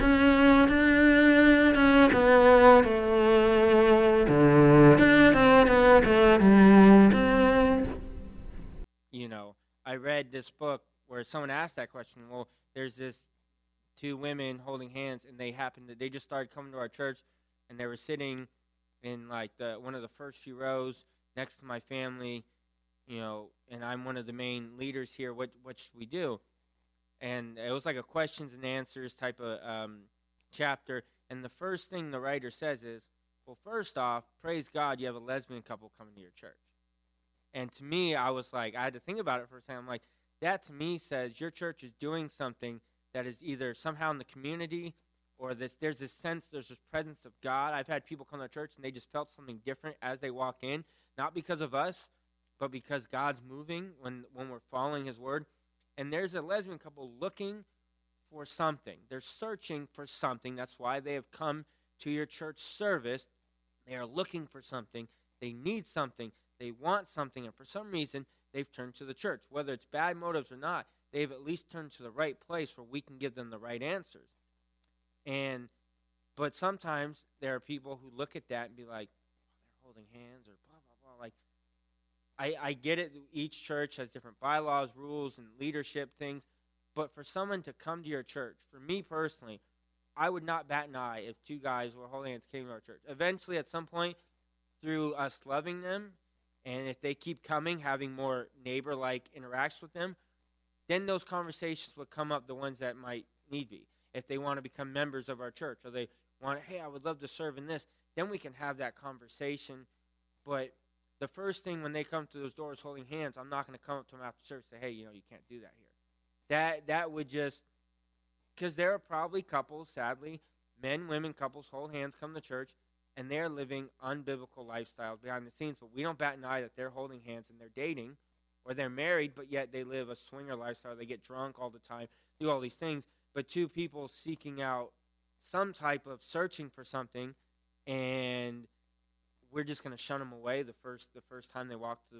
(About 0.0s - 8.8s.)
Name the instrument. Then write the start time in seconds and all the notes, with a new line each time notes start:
cello
0.00 C#4
0.68 D4
1.74 C#4
2.12 B3
2.83 A3
4.28 D3
4.98 D4
5.33 C4
5.67 B3
6.04 A3
6.39 G3
7.12 C4